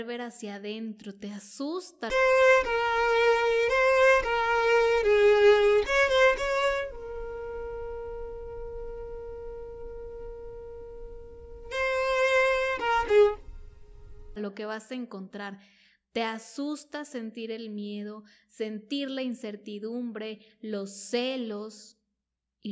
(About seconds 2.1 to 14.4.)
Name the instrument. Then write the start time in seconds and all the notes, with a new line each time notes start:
violin
2.10 C5
2.64 A#4
3.69 C5
4.23 A#4
5.03 G#4
5.86 C#5
6.09 C5
6.37 C#5
6.90 A#4
11.71 C5
12.79 A#4
13.08 G#4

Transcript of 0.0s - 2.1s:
ver hacia adentro, te asusta